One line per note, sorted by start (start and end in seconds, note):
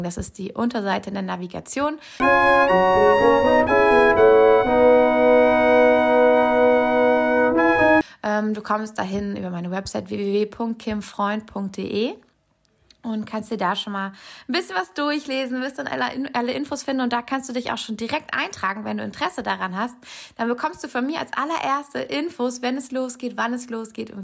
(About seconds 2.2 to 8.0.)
2.20 2.70 C#4
2.20 2.68 F4
2.20 3.67 C#5
2.20 2.67 G#5
2.67 2.94 F#3
2.67 3.17 F#4
2.67 3.64 A#5
2.94 3.18 G#3
3.18 3.41 A#3
3.18 3.42 C#4
3.41 3.65 B3
3.41 3.68 D#4
3.66 3.90 C#4
3.66 4.65 E4
3.66 4.15 G#4
3.66 4.14 G#5
3.90 4.14 B3
4.15 4.64 A3
4.15 4.64 C#5
4.15 7.54 F#5
4.64 7.51 B3
4.64 7.55 D#4
4.64 8.01 B4
7.51 7.75 E4
7.51 7.77 E4
7.51 8.01 G#5
7.77 8.01 D#4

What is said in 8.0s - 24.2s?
Ähm, du kommst dahin über meine Website www.kimfreund.de und kannst dir da schon mal ein bisschen was durchlesen, wirst dann alle, alle Infos finden und da kannst du dich auch schon direkt eintragen, wenn du Interesse daran hast. Dann bekommst du von mir als allererste Infos, wenn es losgeht, wann es losgeht und